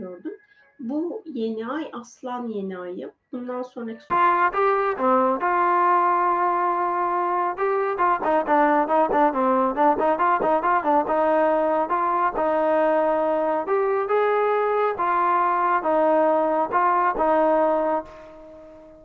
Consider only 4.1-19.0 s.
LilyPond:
\new Staff \with { instrumentName = "trombone" } { \time 4/4 \tempo 4 = 138 f'4 g'4 c'4 f'4~ | f'1 | g'4 f'8 dis'8 d'4 dis'8 d'8 | c'4 d'8 dis'8 f'8 dis'8 f'8 d'8 |
dis'2 f'4 dis'4~ | dis'2 g'4 gis'4~ | gis'4 f'2 dis'4~ | dis'4 f'4 dis'2 | }